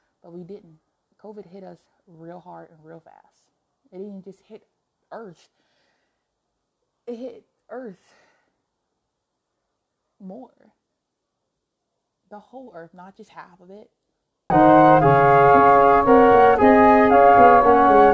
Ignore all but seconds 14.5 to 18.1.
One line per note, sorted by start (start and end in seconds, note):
14.50 15.02 D#3
14.50 15.01 D#4
14.50 15.02 C5
14.50 14.99 F#5
14.99 15.54 C#3
14.99 16.05 G#4
14.99 16.58 C#5
14.99 16.04 F5
15.54 16.06 C#4
16.05 16.32 C4
16.05 16.57 A#4
16.05 16.57 F#5
16.32 16.59 A#3
16.57 17.10 C4
16.57 17.62 G#4
16.57 17.10 D#5
16.57 17.10 G#5
17.10 17.36 C#4
17.10 18.13 C#5
17.10 17.62 F5
17.37 17.62 B3
17.62 17.88 A#3
17.62 18.13 C#4
17.62 18.13 F#5
17.88 18.13 G#3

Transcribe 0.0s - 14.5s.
but we didn't. COVID hit us real hard and real fast. It didn't just hit Earth it hit Earth more. The whole Earth, not just half of it.